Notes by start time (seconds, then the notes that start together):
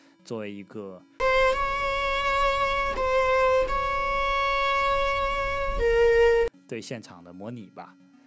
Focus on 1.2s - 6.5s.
1.20 C5
1.53 C#5
2.96 C5
3.68 C#5
5.79 A#4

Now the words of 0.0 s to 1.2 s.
作为一个